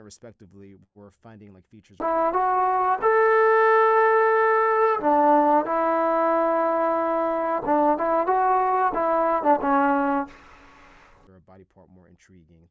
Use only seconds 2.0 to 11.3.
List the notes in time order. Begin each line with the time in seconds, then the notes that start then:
2.00 E4
2.32 F#4
3.01 A4
5.00 D4
5.65 E4
7.65 D4
7.97 E4
8.26 F#4
8.94 E4
9.42 D4
9.61 C#4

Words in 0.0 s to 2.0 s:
respectively were finding like features